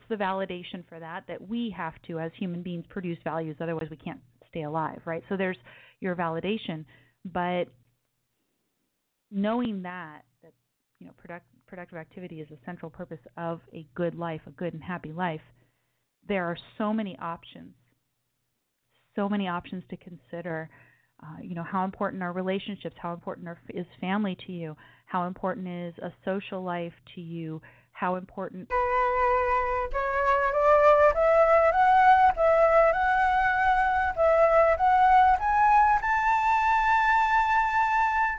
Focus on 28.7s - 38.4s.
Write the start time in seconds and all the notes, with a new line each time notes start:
28.70 B4
29.92 C#5
30.52 D5
31.14 E5
31.71 F#5
32.36 E5
32.92 F#5
34.15 E5
34.76 F#5
35.39 G#5
36.01 A5